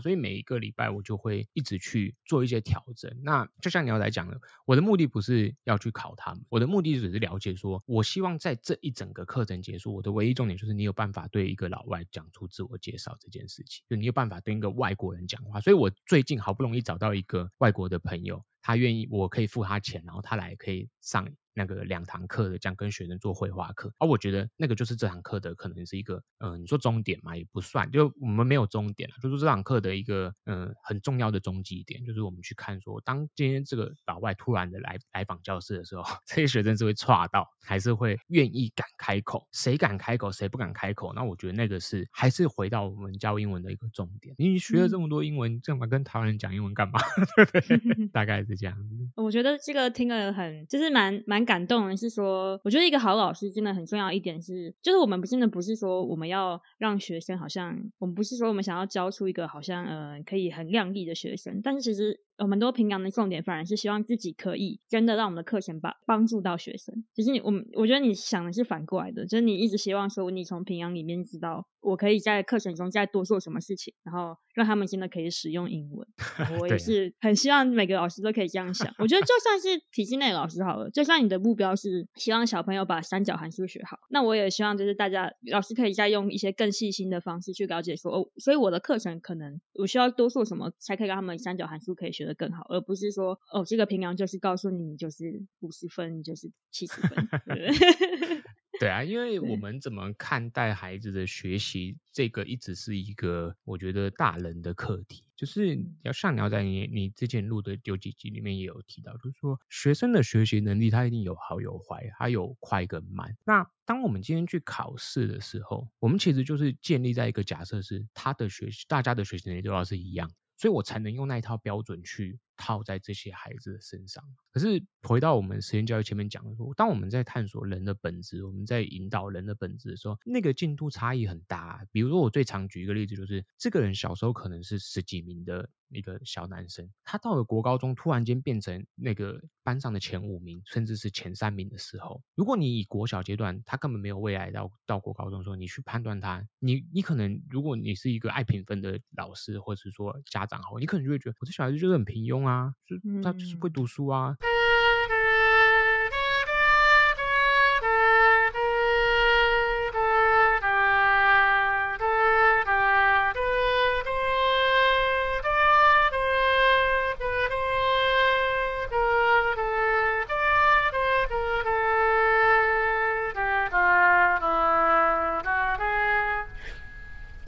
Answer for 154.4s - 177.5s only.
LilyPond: \new Staff \with { instrumentName = "oboe" } { \time 4/4 \tempo 4 = 87 ais'4 a'4. cis''8 d''4 | cis''4 a'4 ais'2 | a'4 g'2 a'4 | g'4 b'4 c''2 |
d''4 c''4. b'8 c''4~ | c''4 ais'4 a'4 d''4 | c''8 ais'8 a'2~ a'8 g'8 | f'4 e'4. fis'8 gis'4 | }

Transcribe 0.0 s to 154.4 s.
所以每一个礼拜我就会一直去做一些调整。那就像你要来讲的，我的目的不是要去考他们，我的目的只是了解说，我希望在这一整个课程结束，我的唯一重点就是你有办法法对一个老外讲出自我介绍这件事情，就你有办法对一个外国人讲话。所以我最近好不容易找到一个外国的朋友，他愿意，我可以付他钱，然后他来可以上。那个两堂课的这样跟学生做绘画课，而、啊、我觉得那个就是这堂课的可能是一个，嗯、呃，你说终点嘛，也不算，就我们没有终点了，就是这堂课的一个，嗯、呃，很重要的终极点，就是我们去看说，当今天这个老外突然的来来访教室的时候， 这些学生是会岔到，还是会愿意敢开口？谁敢开口，谁不敢开口？那我觉得那个是还是回到我们教英文的一个重点。你学了这么多英文，干嘛跟台湾人讲英文干嘛？对不对？大概是这样。我觉得这个听了很，就是蛮蛮。感动的是说，我觉得一个好老师真的很重要一点是，就是我们不真的不是说我们要让学生好像，我们不是说我们想要教出一个好像呃可以很亮丽的学生，但是其实。我们多评量的重点反而是希望自己可以真的让我们的课程帮帮助到学生。其实你我们我觉得你想的是反过来的，就是你一直希望说你从评量里面知道我可以在课程中再多做什么事情，然后让他们真的可以使用英文。我也是很希望每个老师都可以这样想。我觉得就算是体制内的老师好了，就算你的目标是希望小朋友把三角函数学好，那我也希望就是大家老师可以再用一些更细心的方式去了解说哦，所以我的课程可能我需要多做什么才可以让他们三角函数可以学得更好，而不是说哦，这个平量就是告诉你就是五十分就是七十分。对对啊，因为我们怎么看待孩子的学习，这个一直是一个我觉得大人的课题。就是要像你要在你你之前录的有几集里面也有提到，就是说学生的学习能力他一定有好有坏，他有快跟慢。那当我们今天去考试的时候，我们其实就是建立在一个假设是他的学习，大家的学习能力都要是一样，所以我才能用那一套标准去套在这些孩子的身上。可是回到我们实验教育前面讲的说，当我们在探索人的本质，我们在引导人的本质的时候，那个进度差异很大。比如说，我最常举一个例子，就是这个人小时候可能是十几名的一个小男生，他到了国高中，突然间变成那个班上的前五名，甚至是前三名的时候，如果你以国小阶段，他根本没有未来到到国高中的时候，你去判断他，你你可能，如果你是一个爱评分的老师，或者是说家长好，你可能就会觉得我这小孩子就是很平庸啊，就他就是会读书啊。